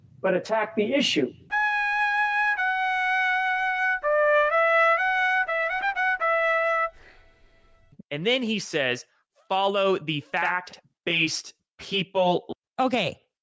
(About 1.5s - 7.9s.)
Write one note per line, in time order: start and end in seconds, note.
1.50 2.57 G#5
2.57 4.01 F#5
4.02 4.50 D5
4.50 4.97 E5
4.97 5.45 F#5
5.47 5.69 E5
5.69 5.81 F#5
5.81 5.93 G5
5.95 6.19 F#5
6.20 6.92 E5